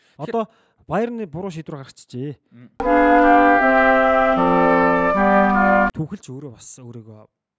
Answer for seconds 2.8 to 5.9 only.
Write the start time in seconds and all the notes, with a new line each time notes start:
2.80 B3 D4 G#4 F5
3.22 G4
3.60 C4 E5
4.35 F3 A4 D5
5.13 G3 B3 G4
5.53 F4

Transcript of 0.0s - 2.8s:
Одоо Баерны буруу шийдвэр гаргачихжээ.